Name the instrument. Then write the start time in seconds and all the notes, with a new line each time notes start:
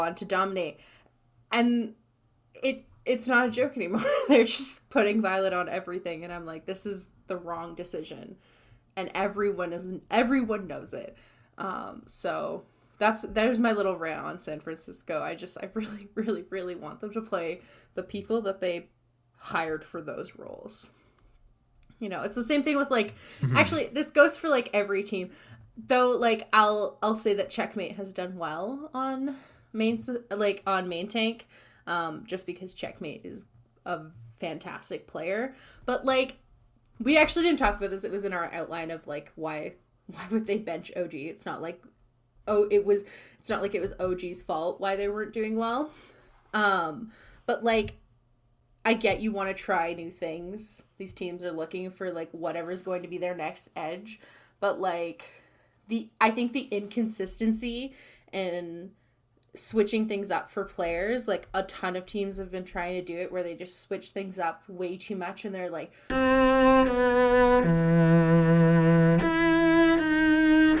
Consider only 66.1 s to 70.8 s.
cello
66.10 C4
66.87 B3
67.63 E3
69.21 E4
69.98 D#4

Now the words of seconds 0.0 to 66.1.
on to dominate. And it it's not a joke anymore. They're just putting Violet on everything, and I'm like, this is the wrong decision, and everyone is everyone knows it. Um, so that's there's my little rant on San Francisco. I just I really really really want them to play the people that they hired for those roles. You know, it's the same thing with like actually this goes for like every team. though like I'll I'll say that Checkmate has done well on main like on main tank um just because Checkmate is a fantastic player but like we actually didn't talk about this it was in our outline of like why why would they bench OG it's not like oh it was it's not like it was OG's fault why they weren't doing well um but like I get you want to try new things. These teams are looking for like whatever's going to be their next edge, but like the I think the inconsistency and switching things up for players, like a ton of teams have been trying to do it where they just switch things up way too much and they're like